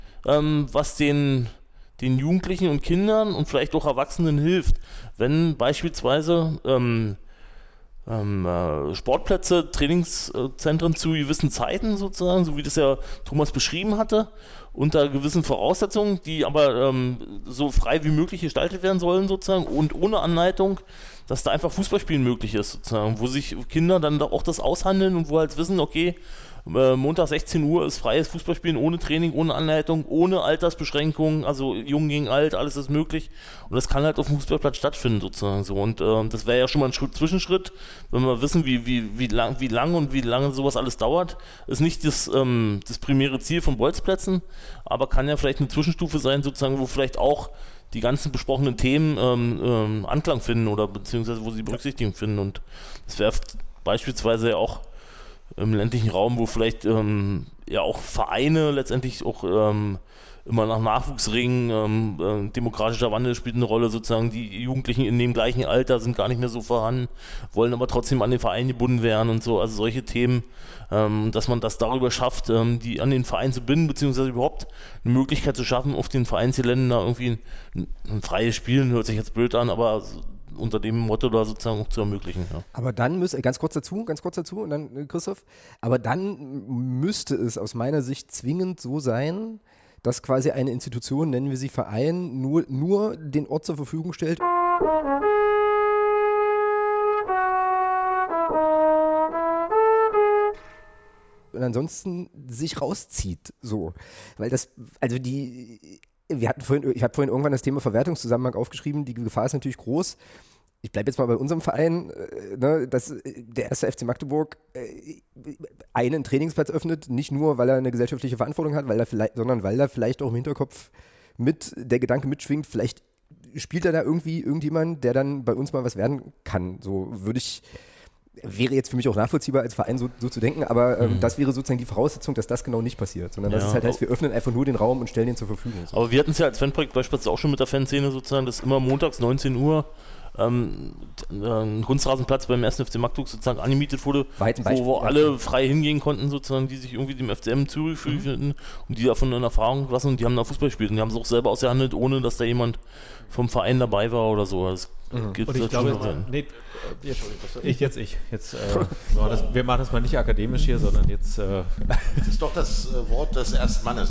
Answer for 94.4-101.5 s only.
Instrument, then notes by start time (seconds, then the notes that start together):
trombone
94.40 F4
94.83 D#4
95.03 C#4
95.21 G#4
97.27 F#4
98.29 E4
98.52 D#4
99.31 E4
99.70 A4
100.13 G#4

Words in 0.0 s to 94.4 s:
ähm, was den, den Jugendlichen und Kindern und vielleicht auch Erwachsenen hilft. Wenn beispielsweise ähm, ähm, äh, Sportplätze, Trainingszentren zu gewissen Zeiten sozusagen, so wie das ja Thomas beschrieben hatte, unter gewissen Voraussetzungen, die aber ähm, so frei wie möglich gestaltet werden sollen sozusagen und ohne Anleitung, dass da einfach Fußballspielen möglich ist sozusagen, wo sich Kinder dann auch das aushandeln und wo halt wissen, okay, äh, Montag 16 Uhr ist freies Fußballspielen ohne Training, ohne Anleitung, ohne Altersbeschränkungen, also jung gegen alt, alles ist möglich. Und das kann halt auf dem Fußballplatz stattfinden sozusagen so. Und äh, das wäre ja schon mal ein Schritt, Zwischenschritt, wenn wir wissen, wie, wie, wie, lang, wie lang und wie lange sowas alles dauert. Ist nicht das, ähm, das primäre Ziel von Bolzplätzen, aber kann ja vielleicht eine Zwischenstufe sein, sozusagen, wo vielleicht auch die ganzen besprochenen Themen ähm, ähm, Anklang finden oder beziehungsweise wo sie Berücksichtigung finden. Und das wäre beispielsweise auch im ländlichen Raum, wo vielleicht ähm, ja auch Vereine letztendlich auch ähm, immer nach Nachwuchs ringen. Ähm, äh, demokratischer Wandel spielt eine Rolle sozusagen. Die Jugendlichen in dem gleichen Alter sind gar nicht mehr so vorhanden, wollen aber trotzdem an den Verein gebunden werden und so. Also solche Themen, ähm, dass man das darüber schafft, ähm, die an den Verein zu binden, beziehungsweise überhaupt eine Möglichkeit zu schaffen, auf den Vereinsgeländen da irgendwie ein, ein freies Spielen, hört sich jetzt blöd an, aber unter dem Motto da sozusagen auch zu ermöglichen. Ja. Aber dann müsste, ganz kurz dazu, ganz kurz dazu und dann äh, Christoph, aber dann müsste es aus meiner Sicht zwingend so sein, dass quasi eine Institution, nennen wir sie Verein, nur, nur den Ort zur Verfügung stellt